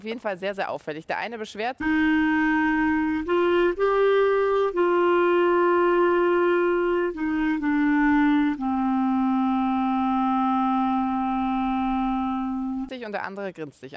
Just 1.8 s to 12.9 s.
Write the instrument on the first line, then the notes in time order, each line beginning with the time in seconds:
clarinet
1.80 D#4
3.25 F4
3.77 G4
4.73 F4
7.13 D#4
7.59 D4
8.57 C4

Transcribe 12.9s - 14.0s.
sich und der andere grinst sich